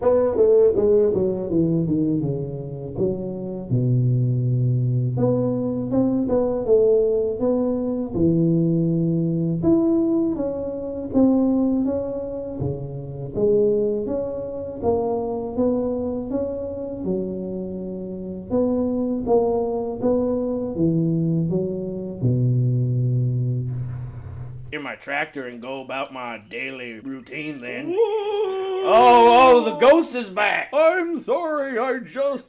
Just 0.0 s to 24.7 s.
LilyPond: \new Staff \with { instrumentName = "tuba" } { \time 4/4 \tempo 4 = 81 b8 a8 gis8 fis8 e8 dis8 cis4 | fis4 b,2 b4 | c'8 b8 a4 b4 e4~ | e4 e'4 cis'4 c'4 |
cis'4 cis4 gis4 cis'4 | ais4 b4 cis'4 fis4~ | fis4 b4 ais4 b4 | e4 fis4 b,2 | }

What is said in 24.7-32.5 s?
in my tractor and go about my daily routine then. Oh, oh, the ghost is back! I'm sorry, I just.